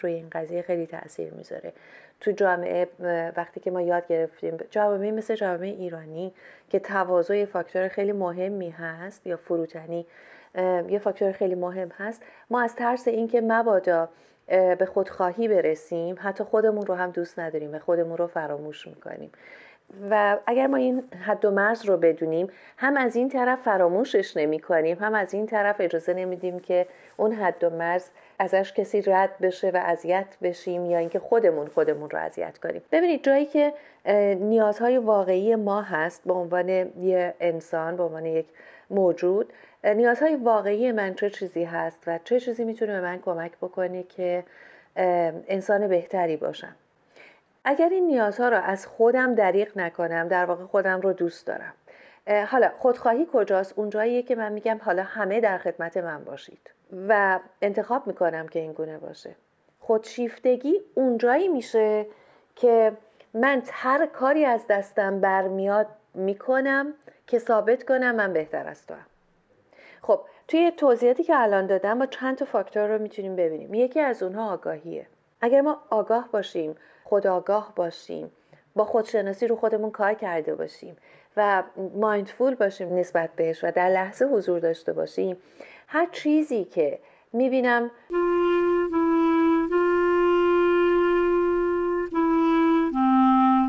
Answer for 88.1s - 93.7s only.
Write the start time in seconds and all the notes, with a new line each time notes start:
88.10 F4
88.89 E4
89.68 F4
92.11 E4
92.91 C4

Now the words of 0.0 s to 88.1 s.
روی این قضیه خیلی تاثیر می‌ذاره. تو جامعه وقتی که ما یاد گرفتیم جامعه مثل جامعه ایرانی که تواضع یه فاکتور خیلی مهمی هست یا فروتنی یه فاکتور خیلی مهم هست ما از ترس اینکه مبادا به خودخواهی برسیم حتی خودمون رو هم دوست نداریم و خودمون رو فراموش می‌کنیم. و اگر ما این حد و مرز رو بدونیم هم از این طرف فراموشش نمی کنیم هم از این طرف اجازه نمیدیم که اون حد و مرز ازش کسی رد بشه و اذیت بشیم یا اینکه خودمون خودمون رو اذیت کنیم. ببینید جایی که نیازهای واقعی ما هست به عنوان یه انسان به عنوان یک موجود نیازهای واقعی من چه چیزی هست و چه چیزی می‌تونه به من کمک بکنه که انسان بهتری باشم؟ اگر این نیازها رو از خودم دریغ نکنم در واقع خودم رو دوست دارم. حالا خودخواهی کجاست؟ اونجاییه که من میگم حالا همه در خدمت من باشید. و انتخاب می‌کنم که این گونه باشه. خودشیفتگی اونجایی میشه که من هر کاری از دستم برمیاد می‌کنم که ثابت کنم من بهتر از تو هم. خب توی توضیحاتی که الان دادم ما چند تا فاکتور رو می‌تونیم ببینیم. یکی از اونها آگاهیه. اگر ما آگاه باشیم خودآگاه باشیم با خودشناسی رو خودمون کار کرده باشیم و مایندفول باشیم نسبت بهش و در لحظه حضور داشته باشیم. هر چیزی که می‌بینم